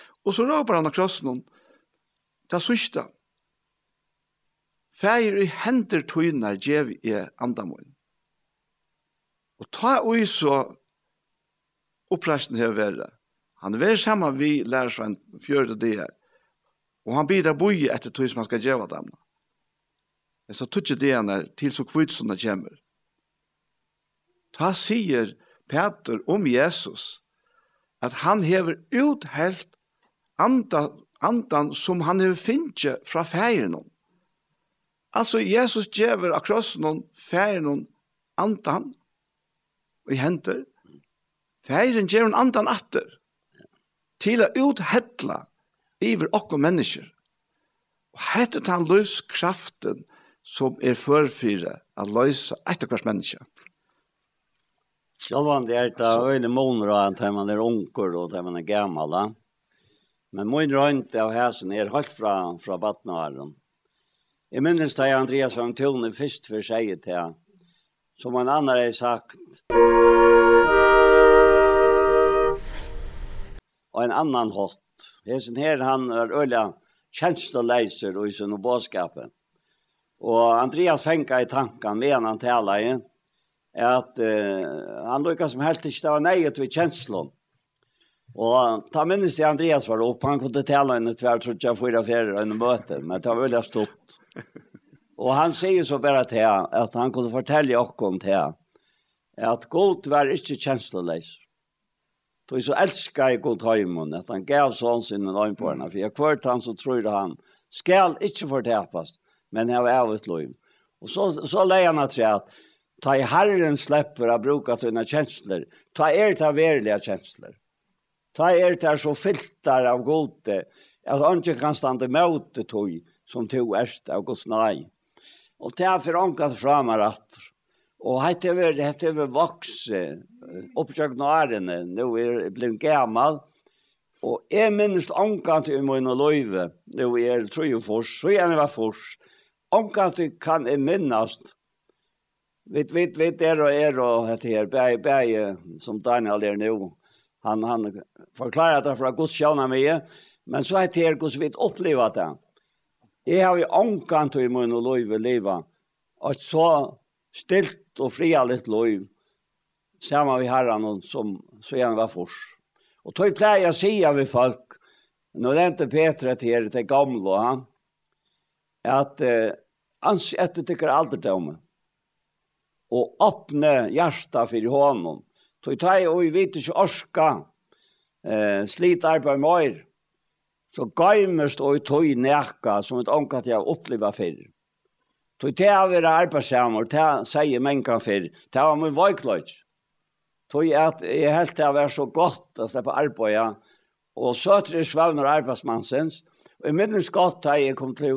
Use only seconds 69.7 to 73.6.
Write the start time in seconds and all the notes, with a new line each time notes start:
69.70 A#3 F4 A#4 C#5
70.63 D#3 G4 D#5